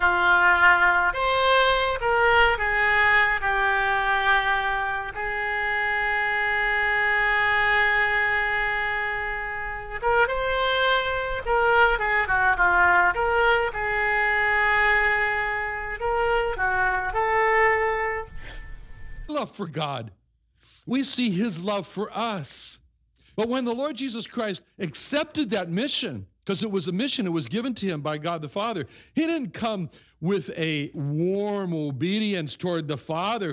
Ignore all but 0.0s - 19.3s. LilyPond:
\new Staff \with { instrumentName = "oboe" } { \time 4/4 \tempo 4 = 105 f'2 c''4. ais'8~ | ais'8 gis'4. g'2~ | g'4 gis'2.~ | gis'1~ |
gis'4. ais'8 c''2 | ais'4 gis'8 fis'8 f'4 ais'4 | gis'1 | ais'4 fis'4 a'2 | }